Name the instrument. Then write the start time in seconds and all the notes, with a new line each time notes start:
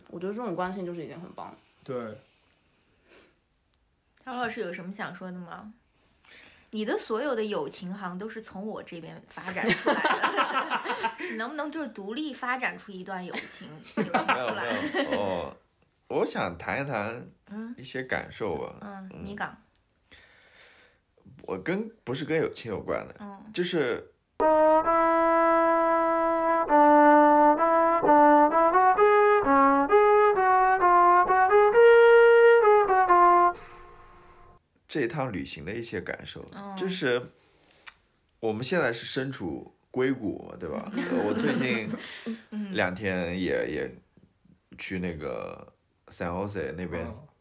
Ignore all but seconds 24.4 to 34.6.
trombone
24.40 D#4
24.84 E4
26.68 D4
27.57 E4
28.05 D4
28.51 E4
28.73 F#4
28.97 G#4
29.44 C#4
29.89 G#4
30.35 F#4
30.80 F4
31.27 F#4
31.50 G#4
31.73 A#4
32.62 G#4
32.88 F#4
33.08 F4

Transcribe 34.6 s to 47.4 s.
这一趟旅行的一些感受。嗯就是我们现在是身处硅谷嘛，对吧？呃我最近嗯两天也也去那个 San Jose 那边嗯。